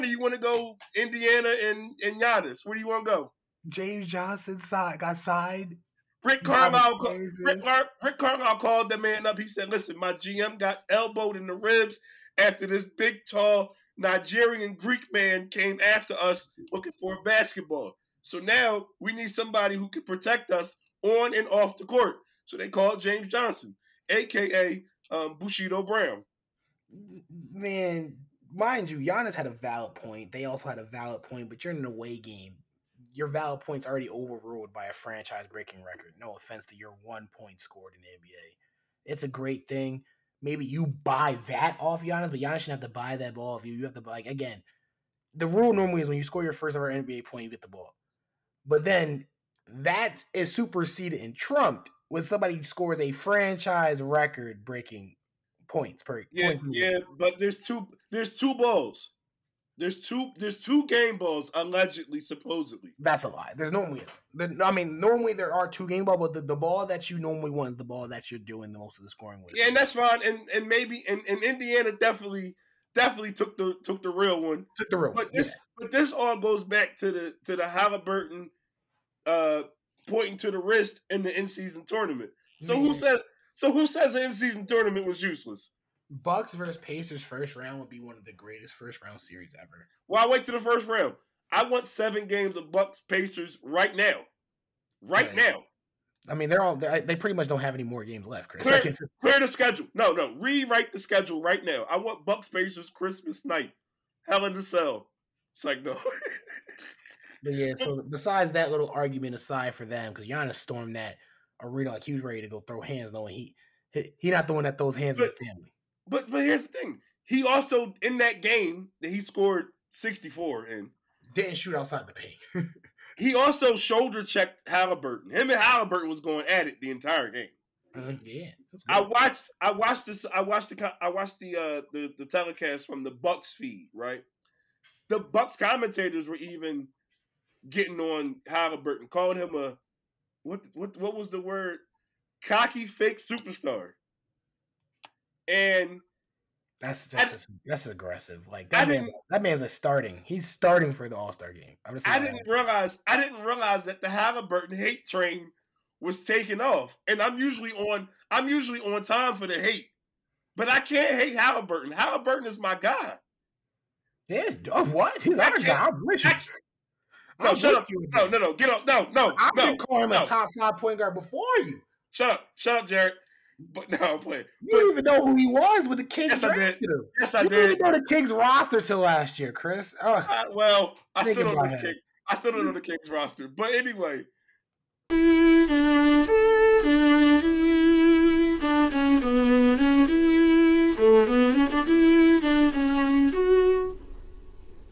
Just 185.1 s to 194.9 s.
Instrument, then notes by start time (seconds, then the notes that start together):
viola
185.10 E4
185.68 D4
186.27 A4
186.83 D4
187.42 E4
188.61 D4
188.91 C#4
189.21 B3
189.77 C#4
190.07 E4
190.97 A3
191.27 B3
191.53 C#4
191.71 D4
191.86 E4
192.42 D4
192.73 C#4
193.32 F#4